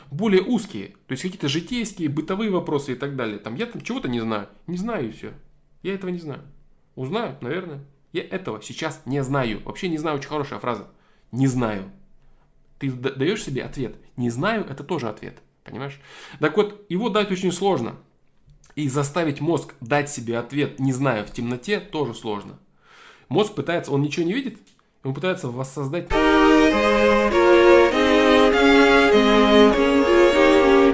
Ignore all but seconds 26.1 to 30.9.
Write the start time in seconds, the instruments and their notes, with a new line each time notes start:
26.10 cello D#4, viola G4, violin A#4 D#5
26.70 cello G#3, viola G#4, violin C5
27.31 cello A#3, viola F4, violin A#4 C#5
27.90 cello C4, viola D#4, violin G#4 D#5
28.51 viola C#4, cello C#4, violin F5
29.11 cello G#3, viola C4, violin D#5
29.71 cello A#3, viola C#4, violin C#5
30.06 viola F4
30.32 viola D#4, violin G4
30.61 viola C#4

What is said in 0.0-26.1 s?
более узкие. То есть какие-то житейские, бытовые вопросы и так далее. Там я там чего-то не знаю. Не знаю и все. Я этого не знаю. Узнаю, наверное. Я этого сейчас не знаю. Вообще не знаю, очень хорошая фраза. Не знаю. Ты даешь себе ответ. Не знаю, это тоже ответ. Понимаешь? Так вот, его дать очень сложно. И заставить мозг дать себе ответ, не знаю, в темноте, тоже сложно. Мозг пытается, он ничего не видит, он пытается воссоздать